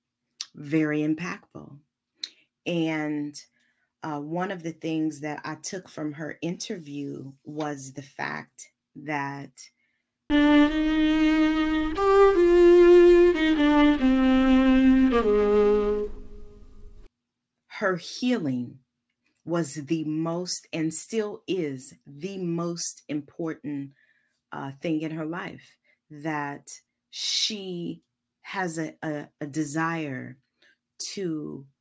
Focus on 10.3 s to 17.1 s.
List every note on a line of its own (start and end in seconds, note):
10.30 10.69 D4
10.69 11.92 D#4
11.96 12.35 G4
12.35 13.34 F4
13.34 13.55 D#4
13.56 13.97 D4
13.99 15.12 C4
15.12 15.22 A#3
15.22 16.04 G#3